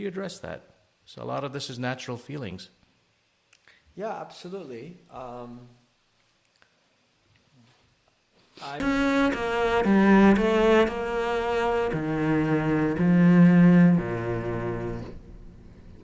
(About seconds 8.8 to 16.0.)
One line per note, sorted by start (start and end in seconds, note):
8.80 9.32 C#4
9.33 9.84 A#3
9.84 10.36 G3
10.37 10.87 A3
10.87 11.90 A#3
11.92 12.96 D#3
12.98 13.97 F3
13.97 15.01 A#2